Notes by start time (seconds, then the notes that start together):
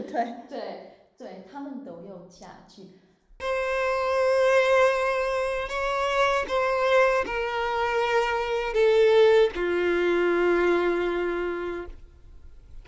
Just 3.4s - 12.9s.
3.40 C5
5.68 C#5
6.48 C5
7.26 A#4
8.73 A4
9.55 F4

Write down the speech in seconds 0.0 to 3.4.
不对？对对，他们都有家具，